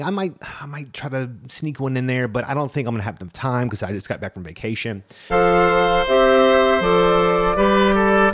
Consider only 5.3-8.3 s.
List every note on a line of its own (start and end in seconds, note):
5.30 6.05 F3
5.30 6.06 A4
5.30 7.56 C5
5.30 6.05 F5
6.06 6.80 C4
6.06 6.81 G4
6.06 6.82 E5
6.80 7.56 F3
6.80 7.56 A4
6.80 8.33 D5
7.56 8.32 G3
7.56 8.32 G4
7.56 7.94 B4
7.95 8.33 A4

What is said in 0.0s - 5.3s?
I might I might try to sneak one in there, but I don't think I'm going to have enough time because I just got back from vacation.